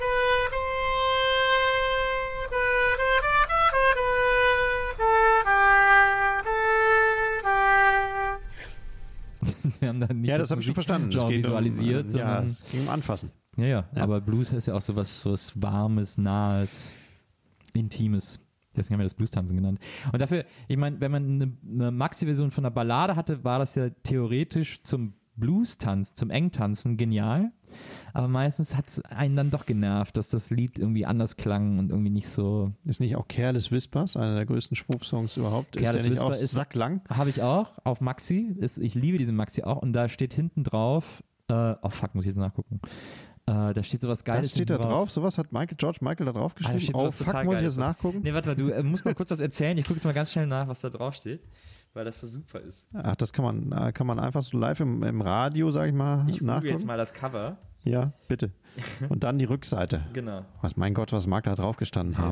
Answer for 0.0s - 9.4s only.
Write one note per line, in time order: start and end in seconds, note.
0.00 0.49 B4
0.51 2.48 C5
2.51 2.98 B4
2.98 3.21 C5
3.21 3.46 D5
3.48 3.72 E5
3.72 3.95 C5
3.95 4.93 B4
4.98 5.44 A4
5.44 6.42 G4
6.45 7.43 A4
7.43 8.42 G4